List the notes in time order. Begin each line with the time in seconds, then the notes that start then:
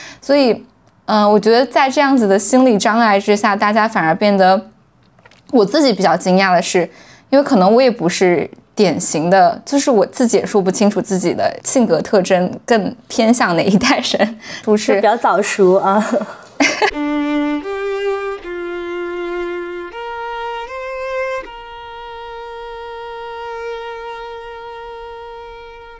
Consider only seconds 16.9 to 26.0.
16.92 D4
17.62 G4
18.43 F4
19.91 A#4
20.67 C5
21.44 A#4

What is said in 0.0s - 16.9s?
所以，嗯，我觉得在这样子的心理障碍之下，大家反而变得，我自己比较惊讶的是，因为可能我也不是。典型的就是我自己也说不清楚自己的性格特征更偏向哪一代人，不是比较早熟啊，